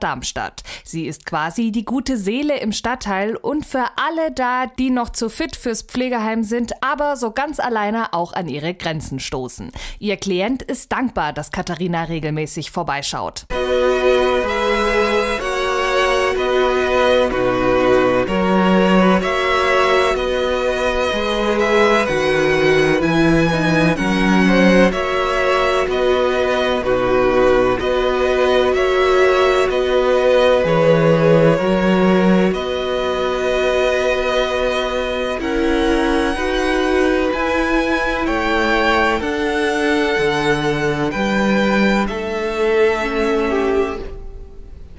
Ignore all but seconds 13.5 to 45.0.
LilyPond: <<
  \new Staff \with { instrumentName = "violin" } { \time 4/4 \tempo 4 = 63 dis''4 e''4 fis''4 dis''4 | b'4 cis''4 e''4 dis''4~ | dis''8 e''8 fis''4 gis''4 fis''4 | e''4 dis''4 b'4 dis''4 |
e''4 dis''4 cis''2 | dis''2. fis''4~ | fis''4 gis''4 g''4 fis''4~ | fis''4 g''4 e''2 | }
  \new Staff \with { instrumentName = "violin" } { \time 4/4 b'2 cis''4 b'4 | fis'4 ais'8. b'16 cis''4 b'4~ | b'2. ais'8 c''8 | cis''4 b'4 fis'4 b'4 |
cis''4 b'2 ais'4 | b'2. ais'4 | b'2 cis''4 a'4~ | a'4 b'4 a'4. g'8 | }
  \new Staff \with { instrumentName = "viola" } { \time 4/4 fis'4 gis'4 fis'2 | dis'4 fis'2. | gis'4 fis'4 e'8 dis'8 cis'4 | fis'2 dis'4 fis'4~ |
fis'2 gis'4 fis'4~ | fis'2. e'4 | fis'4 e'2 d'4~ | d'2. cis'4 | }
  \new Staff \with { instrumentName = "cello" } { \time 4/4 b4 gis4 ais4 b4 | b,4 fis4 ais4 b4 | gis4 dis4 e4 fis4 | ais4 b4 b,4 b4 |
ais4 b4 e4 fis4 | b2. cis'4 | dis'4 e'4 a4 d'4 | d4 g4 a2 | }
>>